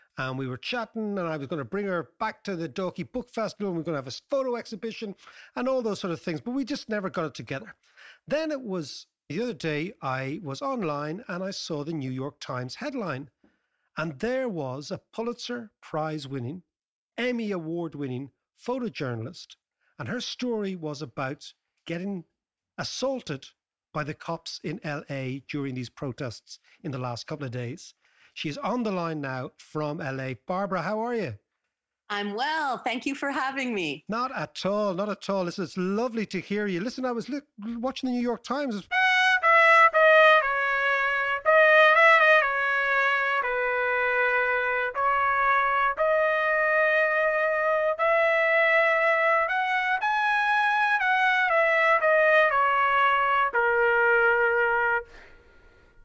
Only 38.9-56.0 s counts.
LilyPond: \new Staff \with { instrumentName = "trumpet" } { \time 4/4 \tempo 4 = 119 fis''4 e''4 dis''4 cis''4~ | cis''4 dis''4 e''8 dis''8 cis''4~ | cis''4 b'2. | cis''2 dis''2~ |
dis''2 e''2~ | e''4 fis''4 gis''2 | fis''4 e''4 dis''4 cis''4~ | cis''4 ais'2. | }